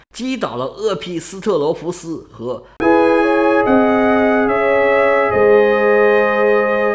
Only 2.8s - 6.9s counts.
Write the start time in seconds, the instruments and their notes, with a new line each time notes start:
2.80 tuba E4, trombone G#4, horn B4, trumpet G#5
3.22 horn C#5
3.63 tuba C4, horn D#5, trumpet F#5
4.47 tuba C#4, horn C#5, trumpet E5
5.30 tuba G#3, horn C5, trumpet D#5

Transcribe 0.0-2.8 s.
击倒了厄庇斯特罗福斯和